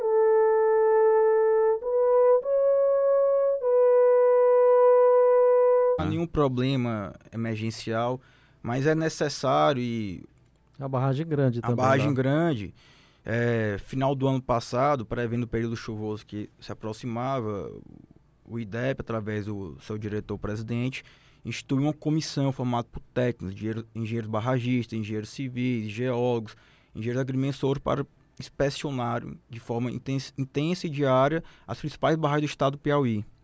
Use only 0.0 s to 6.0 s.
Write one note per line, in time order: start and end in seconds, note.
0.00 1.80 A4
1.81 2.41 B4
2.42 3.61 C#5
3.61 5.98 B4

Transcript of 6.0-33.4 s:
há nenhum problema emergencial, mas é necessário e... A barragem grande a também. A barragem lá. grande. É, final do ano passado, prevendo o período chuvoso que se aproximava, o IDEP, através do seu diretor-presidente, instituiu uma comissão formada por técnicos, engenheiros, engenheiros barragistas, engenheiros civis, geólogos, engenheiros agrimensores para inspecionar de forma intensa, intensa e diária as principais barragens do estado do Piauí.